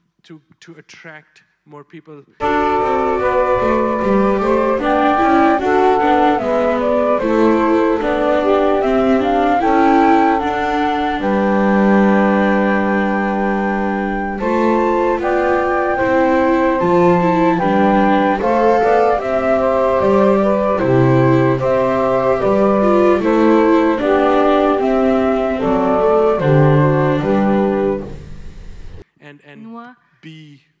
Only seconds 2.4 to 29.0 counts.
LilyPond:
<<
  \new Staff \with { instrumentName = "flute" } { \time 4/4 \tempo 4 = 75 d''2. g''4 | fis''4 e''8 d''8 c''4 d''4 | e''8 f''8 g''4 fis''4 g''4~ | g''2. a''4 |
g''2 a''4 g''4 | f''4 e''4 d''4 c''4 | e''4 d''4 c''4 d''4 | e''4 d''4 c''4 b'4 | }
  \new Staff \with { instrumentName = "saxophone" } { \time 4/4 a'4 b'4. c''8 d''4 | a'4 b'4 a'4. g'8~ | g'4 a'2 b'4~ | b'2. c''4 |
d''4 c''2 b'4 | c''8 d''8 e''8 c''4 b'8 g'4 | c''4 b'4 a'4 g'4~ | g'4 a'4 g'8 fis'8 g'4 | }
  \new Staff \with { instrumentName = "viola" } { \time 4/4 fis'2 g'4 d'8 e'8 | fis'8 d'8 b4 e'4 d'4 | c'8 d'8 e'4 d'2~ | d'2. f'4~ |
f'4 e'4 f'8 e'8 d'4 | a'4 g'2 e'4 | g'4. f'8 e'4 d'4 | c'4. a8 d'2 | }
  \new Staff \with { instrumentName = "double bass" } { \time 4/4 d'8 c'8 b8 a8 g8 a8 b8 cis'8 | d'8 b8 gis4 a4 b4 | c'4 cis'4 d'4 g4~ | g2. a4 |
b4 c'4 f4 g4 | a8 b8 c'4 g4 c4 | c'4 g4 a4 b4 | c'4 fis4 d4 g4 | }
>>